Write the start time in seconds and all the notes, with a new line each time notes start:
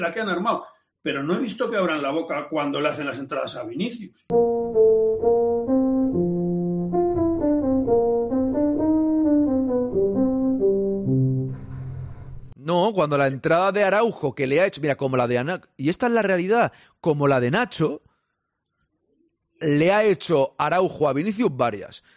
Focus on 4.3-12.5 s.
4.30 A#3
4.73 A3
5.21 A#3
5.66 C4
6.13 F3
6.92 F4
7.15 E4
7.40 D4
7.61 C4
7.86 A#3
8.30 C4
8.53 D4
8.78 D#4
9.24 D4
9.46 C4
9.67 B3
9.93 G3
10.14 C4
10.59 G3
11.05 C3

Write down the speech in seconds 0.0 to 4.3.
la que han armado. Pero no he visto que abran la boca cuando le hacen las entradas a Vinicius.